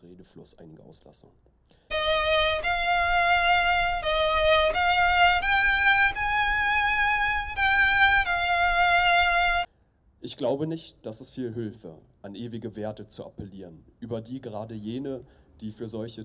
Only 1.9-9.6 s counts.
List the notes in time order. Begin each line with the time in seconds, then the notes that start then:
1.91 D#5
2.63 F5
4.02 D#5
4.74 F5
5.41 G5
6.15 G#5
7.55 G5
8.25 F5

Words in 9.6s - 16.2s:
Ich glaube nicht, dass es viel Hilfe, an ewige Werte zu appellieren, über die gerade jene, die für solche